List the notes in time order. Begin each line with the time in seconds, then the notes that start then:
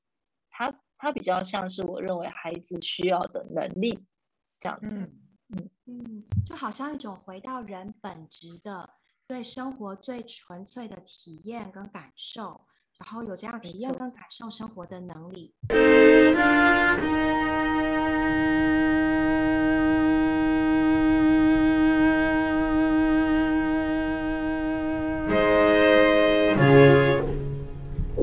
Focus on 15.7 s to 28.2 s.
15.70 C4 D#4 A4 C5
16.33 D4 F4 A#4 F5
16.97 D#4 G5
18.29 D#3
25.28 G#3 C5 D#5
26.56 C#3 F4 G#4 C#5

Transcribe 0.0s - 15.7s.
他他比较像是我认为孩子需要的能力，这样子，嗯嗯，就好像一种回到人本质的。对生活最纯粹的体验跟感受，然后有这样体验跟感受生活的能力，